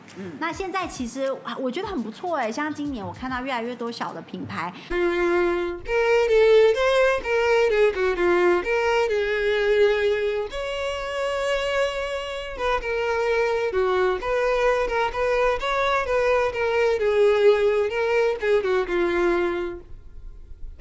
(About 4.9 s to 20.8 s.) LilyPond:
\new Staff \with { instrumentName = "violin" } { \time 4/4 \tempo 4 = 129 f'2 ais'4 a'4 | c''4 ais'4 gis'8 fis'8 f'4 | ais'4 gis'2. | cis''1~ |
cis''8 b'8 ais'2 fis'4 | b'4. ais'8 b'4 cis''4 | b'4 ais'4 gis'2 | ais'4 gis'8 fis'8 f'2 | }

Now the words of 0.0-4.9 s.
嗯那现在其实啊我觉得很不错哎，像今年我看到越来越多小的品牌